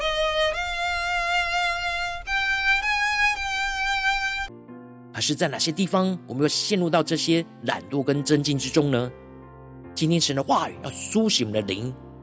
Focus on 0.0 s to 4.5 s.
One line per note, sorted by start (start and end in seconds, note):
0.00 0.54 D#5
0.54 2.22 F5
2.26 2.82 G5
2.82 3.35 G#5
3.35 4.48 G5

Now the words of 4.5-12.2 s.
还是在哪些地方我们又陷入到这些懒惰跟争竞之中呢？今天神的话语要苏醒我们的灵。